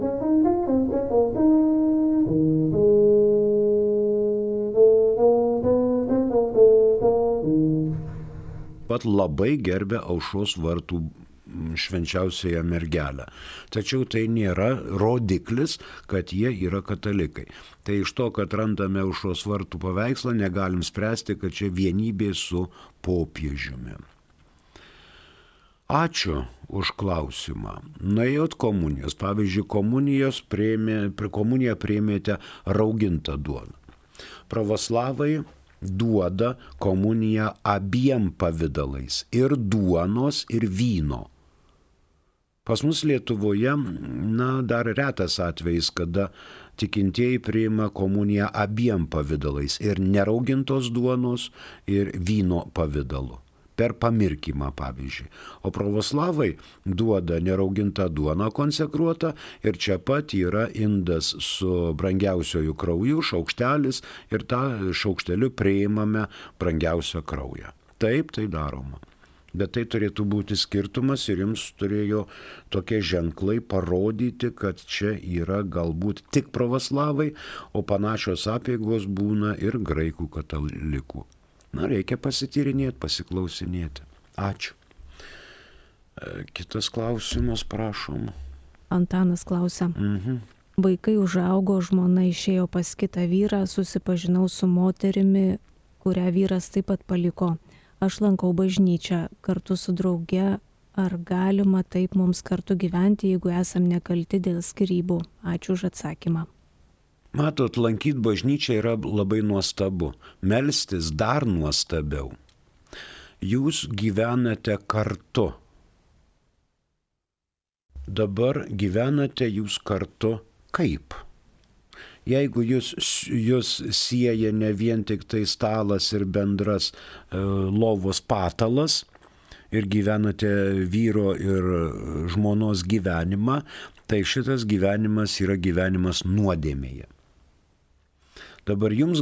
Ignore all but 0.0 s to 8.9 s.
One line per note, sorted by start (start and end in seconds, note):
0.00 0.21 C#4
0.21 0.43 D#4
0.44 0.66 F4
0.66 0.89 C4
0.91 1.10 C#4
1.10 1.32 A#3
1.35 2.25 D#4
2.26 2.71 D#3
2.72 4.74 G#3
4.74 5.17 A3
5.17 5.62 A#3
5.62 6.07 B3
6.09 6.30 C4
6.30 6.52 A#3
6.54 6.99 A3
7.00 7.42 A#3
7.42 7.87 D#3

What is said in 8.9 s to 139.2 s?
pat labai gerbė aušros vartų švenčiausiąją mergelę. Tačiau tai nėra rodiklis, kad jie yra katalikai. Tai iš to, kad randame užos vartų paveikslą, negalim spręsti, kad čia vienybė su popiežiumi. Ačiū už klausimą. Nuėjot komunijos. Pavyzdžiui, komunijos prieimė, komuniją priėmėte raugintą duoną. Pravoslavai duoda komuniją abiem pavydalais- ir duonos, ir vyno. Pas mus Lietuvoje, na, dar retas atvejis, kada tikintieji priima komuniją abiem pavydalais- ir neraugintos duonos, ir vyno pavydalu. per pamirkimą pavyzdžiui. O pravoslavai duoda neraugintą duoną konsekruotą ir čia pat yra indas su brangiausiojų krauju, šaukštelis ir tą šaukšteliu priimame brangiausią kraują. Taip tai daroma. Bet tai turėtų būti skirtumas ir jums turėjo tokie ženklai parodyti, kad čia yra galbūt tik pravoslavai, o panašios apėgos būna ir graikų katalikų. Na, reikia pasityrinėti, pasiklausinėti. Ačiū. E, kitas klausimas, prašom. Antanas klausia. Mhm. Vaikai užaugo, žmona išėjo pas kitą vyrą, susipažinau su moterimi, kurią vyras taip pat paliko. Aš lankau bažnyčią kartu su drauge. Ar galima taip mums kartu gyventi, jeigu esam nekalti dėl skirybų? Ačiū už atsakymą. Matot, lankyti bažnyčią yra labai nuostabu, melstis dar nuostabiau. Jūs gyvenate kartu. Dabar gyvenate jūs kartu kaip? Jeigu jūs, jūs sieja ne vien tik tai stalas ir bendras e, lovos patalas, ir gyvenate vyro ir žmonos gyvenimą, tai šitas gyvenimas yra gyvenimas nuodėmėje. Dabar jums